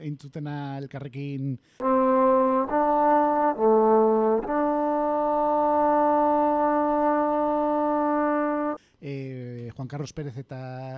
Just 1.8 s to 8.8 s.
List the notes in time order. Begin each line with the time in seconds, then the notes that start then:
1.80 C4
2.70 D4
3.55 A3
4.43 D4